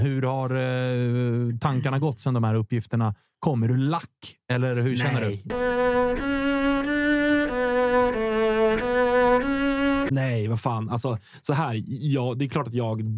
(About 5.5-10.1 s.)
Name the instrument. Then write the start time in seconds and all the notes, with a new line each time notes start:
cello
5.50 B3
6.19 C#4
6.84 D4
7.48 B3
8.13 A3
8.79 B3
9.41 C#4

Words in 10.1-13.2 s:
Nej, vad fan. Alltså, så här, ja, det är klart att jag...